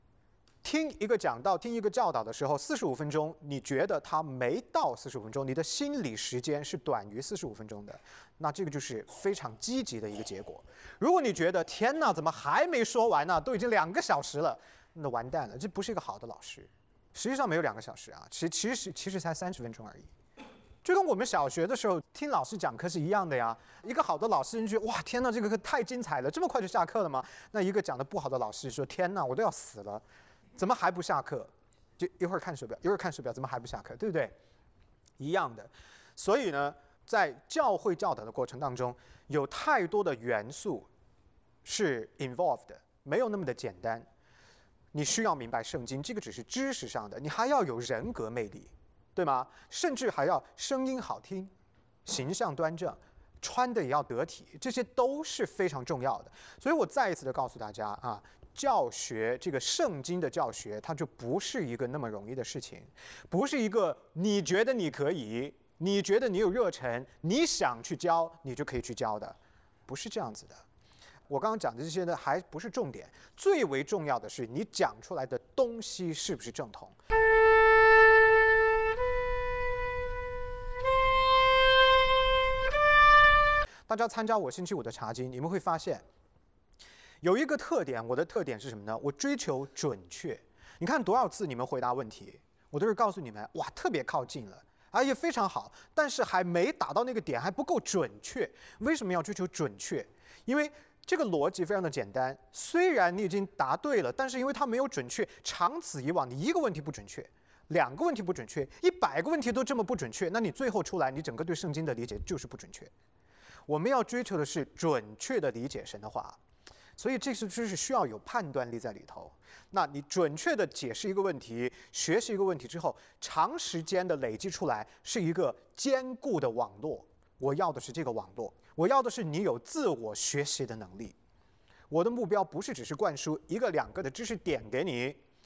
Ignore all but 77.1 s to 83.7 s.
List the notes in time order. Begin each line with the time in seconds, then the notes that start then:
77.10 A4
78.96 B4
80.83 C5
82.71 D5